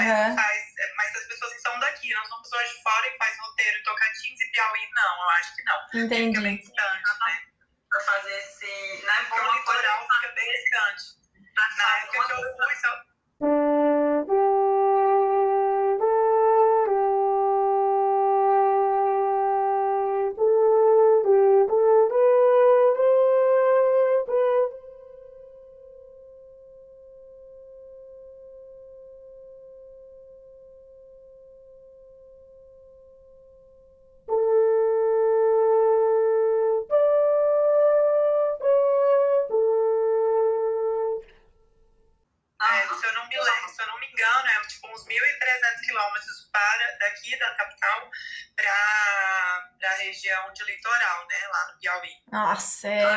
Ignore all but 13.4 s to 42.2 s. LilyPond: \new Staff \with { instrumentName = "horn" } { \time 4/4 \tempo 4 = 69 d'4 g'2 a'4 | g'1 | a'4 g'8 a'8 b'4 c''4~ | c''8 b'8 c''2.~ |
c''1~ | c''1 | a'2. d''4~ | d''4 cis''4 a'2 | }